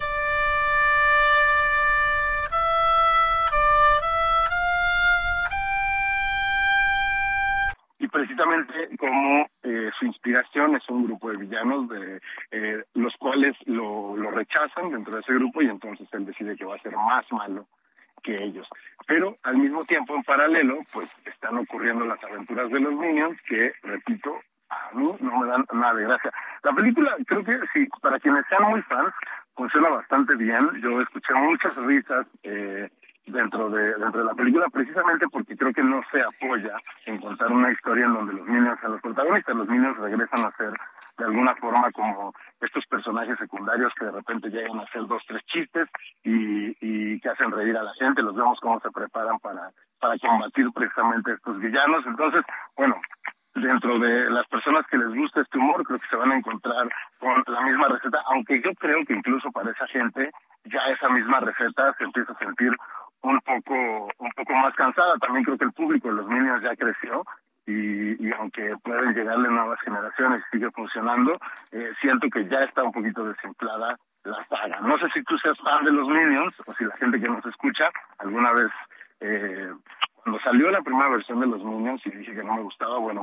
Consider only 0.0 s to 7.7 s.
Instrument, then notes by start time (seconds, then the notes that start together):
oboe
0.00 D5
2.51 E5
3.51 D5
4.01 E5
4.49 F5
5.50 G5